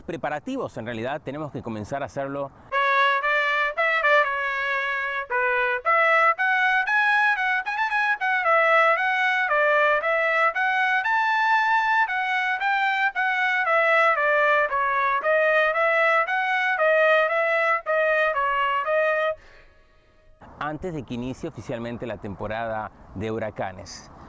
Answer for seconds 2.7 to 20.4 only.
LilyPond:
\new Staff \with { instrumentName = "trumpet" } { \time 4/4 \tempo 4 = 115 cis''4 d''4 e''8 d''8 cis''4~ | cis''4 b'4 e''4 fis''4 | gis''4 fis''8 gis''16 a''16 gis''8 fis''8 e''4 | fis''4 d''4 e''4 fis''4 |
a''2 fis''4 g''4 | fis''4 e''4 d''4 cis''4 | dis''4 e''4 fis''4 dis''4 | e''4 dis''4 cis''4 dis''4 | }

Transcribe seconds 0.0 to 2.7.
preparativos en realidad tenemos que comenzar a hacerlo